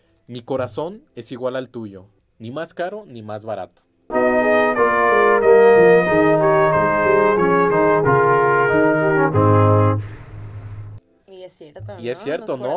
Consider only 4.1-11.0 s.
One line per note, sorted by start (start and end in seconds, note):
4.10 4.78 B3
4.10 4.75 D#4
4.10 4.40 F#4
4.10 4.74 D#5
4.40 4.73 G#4
4.74 5.09 A#3
4.74 5.42 F4
4.74 6.06 A#4
4.74 5.40 D5
5.09 5.42 G#3
5.41 5.75 G3
5.41 6.05 A#3
5.41 6.39 D#5
5.76 6.08 F3
6.05 6.73 D#3
6.05 7.36 D#4
6.05 6.39 G#4
6.39 6.71 G4
6.39 6.72 C#5
6.71 7.04 G#3
6.71 8.99 G#4
6.71 7.37 C5
7.04 7.36 G3
7.36 7.69 F3
7.36 7.70 C#4
7.36 7.70 C#5
7.69 8.02 D#3
7.69 8.03 D#4
7.69 8.03 C5
8.04 8.70 C#3
8.04 8.68 F4
8.04 9.33 A#4
8.68 9.33 D#3
8.68 9.15 D#4
9.00 9.32 G4
9.15 9.31 C#4
9.33 9.98 G#2
9.33 9.98 C4
9.33 9.98 D#4
9.33 9.98 G#4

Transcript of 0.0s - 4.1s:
mi corazón es igual al tuyo, ni más caro ni más barato.